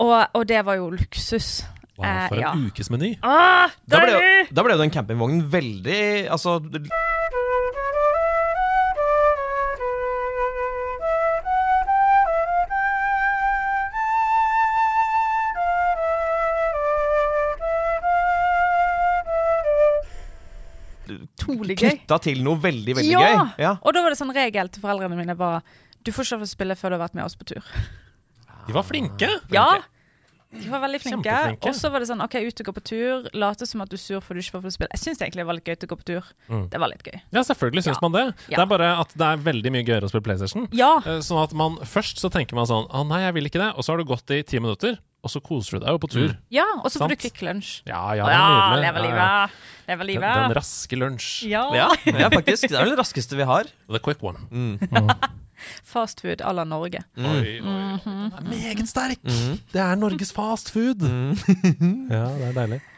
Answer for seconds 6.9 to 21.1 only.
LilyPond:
\new Staff \with { instrumentName = "flute" } { \time 4/4 \tempo 4 = 146 e''4 b'4 cis''8 d''8 e''4 | fis''4 d''4 cis''4 b'4~ | b'2 e''4 fis''4 | g''4 e''8 f''8 g''2~ |
g''4 a''2.~ | a''4 f''4 e''2 | d''2 e''4 f''4~ | f''2 e''4 d''4 | }